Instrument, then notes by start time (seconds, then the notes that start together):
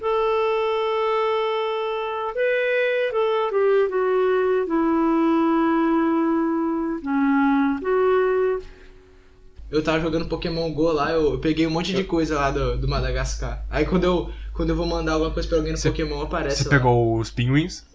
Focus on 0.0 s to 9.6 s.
clarinet
0.00 A4
2.34 B4
3.12 A4
3.51 G4
3.89 F#4
4.66 E4
7.01 C#4
7.81 F#4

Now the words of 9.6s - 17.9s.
Eu tava jogando Pokémon GO lá, eu, eu peguei um monte de coisa lá do, do Madagascar. Aí quando eu, quando eu vou mandar alguma coisa pra alguém no Cê- Pokémon, aparece Você pegou os pinguins?